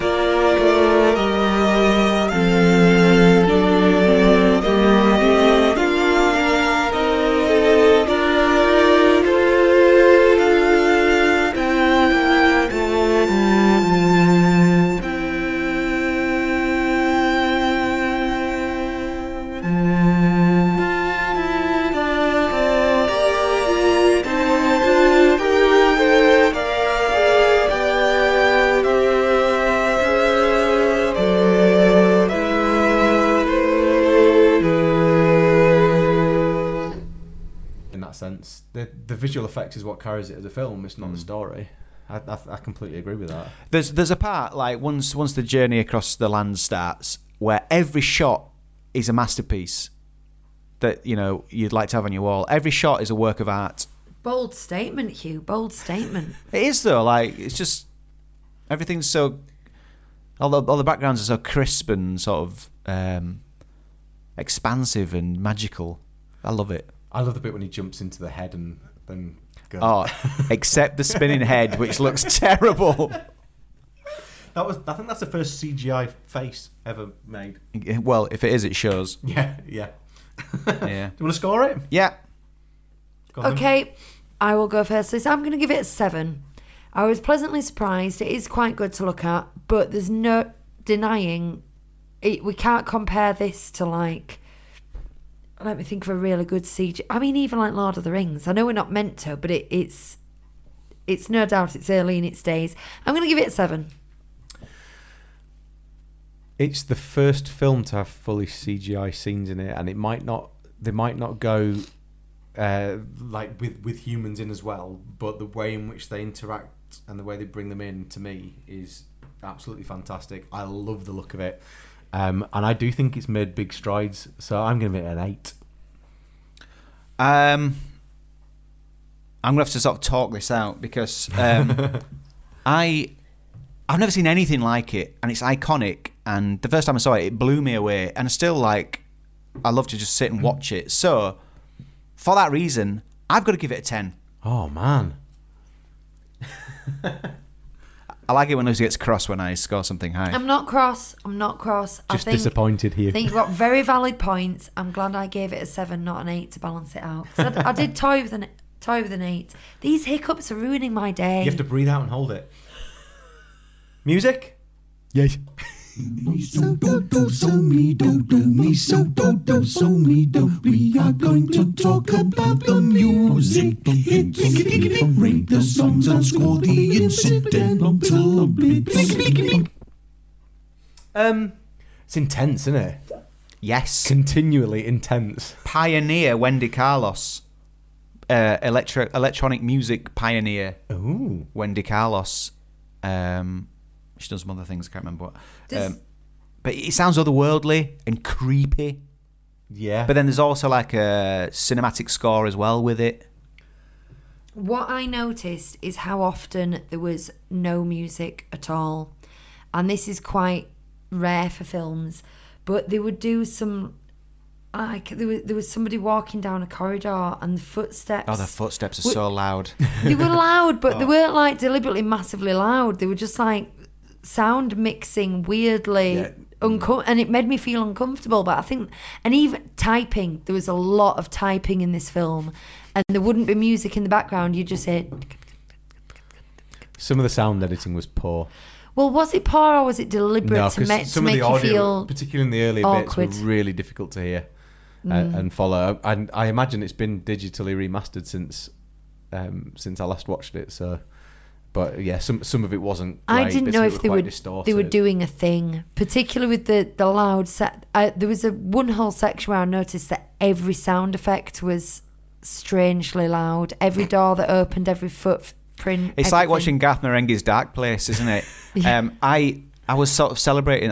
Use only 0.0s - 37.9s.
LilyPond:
<<
  \new Staff \with { instrumentName = "violin" } { \time 4/4 \tempo 4 = 52 d''4 dis''4 f''4 d''4 | dis''4 f''4 dis''4 d''4 | c''4 f''4 g''4 a''4~ | a''4 g''2.~ |
g''4 a''2. | ais''4 a''4 g''4 f''4 | g''4 e''2 d''4 | e''4 c''4 b'2 | }
  \new Staff \with { instrumentName = "violin" } { \time 4/4 ais'2 a'2 | g'4 f'8 ais'4 a'8 ais'4 | a'2 c''2~ | c''1~ |
c''2. d''4~ | d''4 c''4 ais'8 c''8 d''4~ | d''4 c''2. | b'4. a'8 gis'2 | }
  \new Staff \with { instrumentName = "viola" } { \time 4/4 f'4 g'4 c'4 d'8 c'8 | ais8 c'8 d'4 dis'4 f'4~ | f'2 e'4 f'4~ | f'4 e'2.~ |
e'4 f'2. | g'8 f'8 dis'8 f'8 g'8 a'8 ais'8 gis'8 | g'2 gis'4 a'4 | e'1 | }
  \new Staff \with { instrumentName = "cello" } { \time 4/4 ais8 a8 g4 f4 fis4 | g8 a8 ais4 c'4 d'8 dis'8 | f'4 d'4 c'8 ais8 a8 g8 | f4 c'2.~ |
c'4 f4 f'8 e'8 d'8 c'8 | ais4 c'8 d'8 dis'4 ais4 | b4 c'4 cis'4 fis4 | gis4 a4 e2 | }
>>